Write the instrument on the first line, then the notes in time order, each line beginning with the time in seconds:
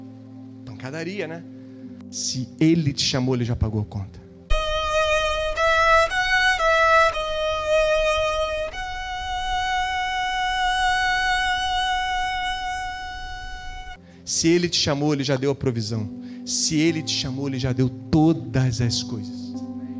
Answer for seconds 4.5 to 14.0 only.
violin
4.50 D#5
5.56 E5
6.10 F#5
6.58 E5
7.13 D#5
8.72 F#5